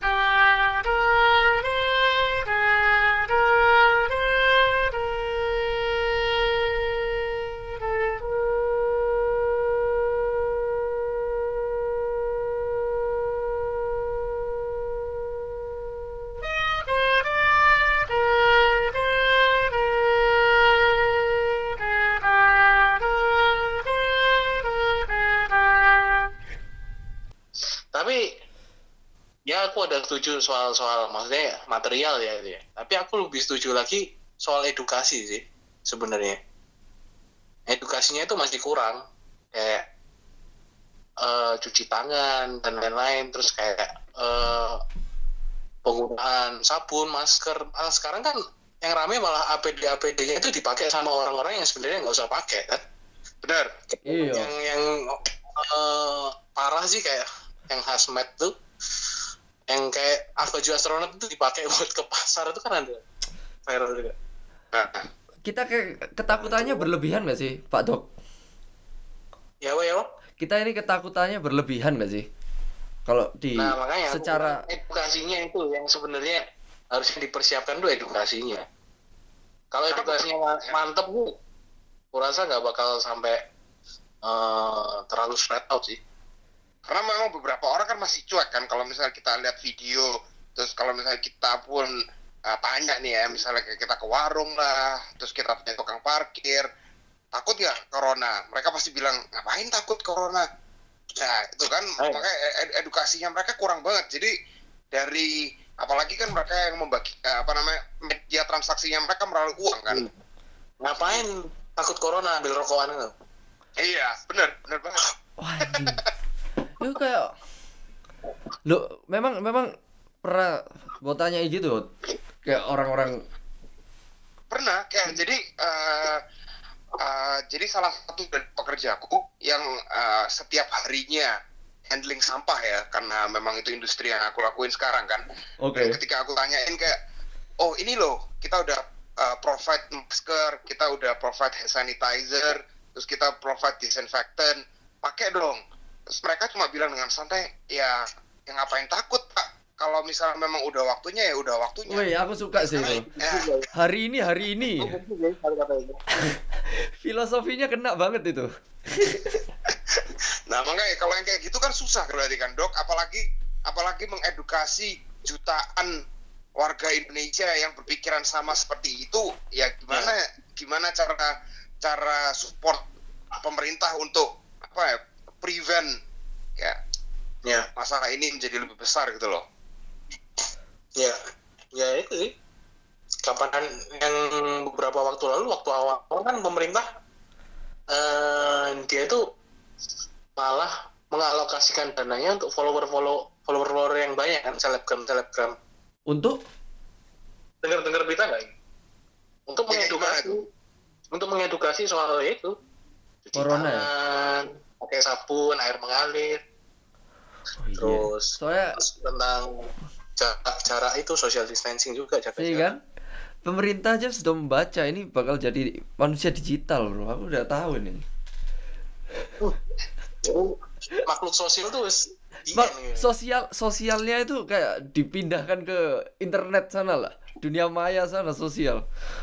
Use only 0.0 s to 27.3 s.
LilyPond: \new Staff \with { instrumentName = "oboe" } { \time 4/4 \tempo 4 = 73 g'4 ais'4 c''4 gis'4 | ais'4 c''4 ais'2~ | ais'4. a'8 ais'2~ | ais'1~ |
ais'1 | dis''8 c''8 d''4 ais'4 c''4 | ais'2~ ais'8 gis'8 g'4 | ais'4 c''4 ais'8 gis'8 g'4 | }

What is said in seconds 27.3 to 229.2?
Tapi ya aku ada setuju soal soal maksudnya material ya itu ya. Tapi aku lebih setuju lagi soal edukasi sih sebenarnya. Edukasinya itu masih kurang kayak eh, cuci tangan dan lain-lain terus kayak eh, penggunaan sabun, masker. Ah, sekarang kan yang rame malah APD APD-nya itu dipakai sama orang-orang yang sebenarnya nggak usah pakai kan. benar Iya. Yang yang eh, parah sih kayak yang hazmat tuh yang kayak baju astronot itu dipakai buat ke pasar itu kan ada viral juga. nah, Kita kayak ketakutannya berlebihan nggak sih, Pak Dok? Ya ya. Kita ini ketakutannya berlebihan nggak sih? Kalau di Nah makanya secara edukasinya itu yang sebenarnya harusnya dipersiapkan tuh edukasinya. Kalau edukasinya ma- mantep bu, kurasa nggak bakal sampai eh, terlalu spread out sih. karena memang beberapa orang kan masih cuek kan kalau misalnya kita lihat video terus kalau misalnya kita pun uh, tanya nih ya misalnya kita ke warung lah terus kita punya tukang parkir takut nggak corona mereka pasti bilang ngapain takut corona nah itu kan Ayo. makanya ed- edukasinya mereka kurang banget jadi dari apalagi kan mereka yang membagi eh, apa namanya media transaksinya mereka melalui uang kan Ngapain takut corona ambil rokokan itu? iya bener bener banget Wah, anjing. Itu kayak Lo memang memang pernah gue tanya gitu kayak orang-orang pernah kayak jadi eh, eh, jadi salah satu dari pekerjaku yang eh, setiap harinya handling sampah ya karena memang itu industri yang aku lakuin sekarang kan. Oke. dan ketika aku tanyain kayak oh ini loh kita udah uh, provide masker kita udah provide hand sanitizer terus kita provide disinfectant pakai dong. Terus mereka cuma bilang dengan santai ya yang ngapain takut pak kalau misalnya memang udah waktunya ya udah waktunya Wih, aku suka sih itu. ya, Hari ini, hari ini. Filosofinya kena banget itu. Nah makanya kalau yang kayak gitu kan susah berarti kan dok, apalagi apalagi mengedukasi jutaan warga Indonesia yang berpikiran sama seperti itu, ya gimana gimana cara cara support pemerintah untuk apa ya prevent ya ya masalah ini menjadi lebih besar gitu loh. Ya ya itu sih kapan yang beberapa waktu lalu waktu awal kan pemerintah eh dia itu malah mengalokasikan dananya untuk follower follow follower follower yang banyak kan selebgram selebgram Untuk dengar dengar berita nggak ini? untuk Iya, mengedukasi untuk mengedukasi soal itu cuci Corona ya? tangan pakai sabun air mengalir Oh, iya. terus Soalnya terus tentang jarak itu social distancing juga jaga Iya kan? Pemerintah aja sudah membaca ini bakal jadi manusia digital, Bro. Aku udah tahu ini. makhluk sosial tuh Ma- sosial sosialnya itu kayak dipindahkan ke internet sana lah. Dunia maya sana sosial.